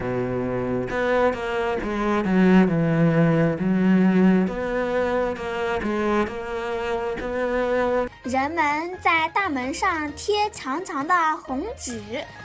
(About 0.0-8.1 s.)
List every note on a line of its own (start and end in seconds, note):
0.00 0.88 B2
0.90 1.33 B3
1.33 1.78 A#3
1.83 2.24 G#3
2.24 2.67 F#3
2.67 3.57 E3
3.59 4.47 F#3
4.47 5.36 B3
5.36 5.80 A#3
5.82 6.27 G#3
6.27 7.16 A#3
7.20 8.08 B3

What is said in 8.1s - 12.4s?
人们在大门上贴长长的红纸，